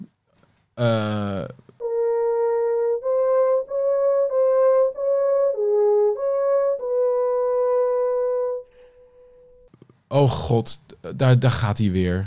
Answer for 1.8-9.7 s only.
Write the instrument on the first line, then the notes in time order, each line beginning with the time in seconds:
horn
1.80 A#4
3.02 C5
3.67 C#5
4.29 C5
4.94 C#5
5.54 G#4
6.15 C#5
6.79 B4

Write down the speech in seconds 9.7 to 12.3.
oh god, daar, daar gaat hij weer.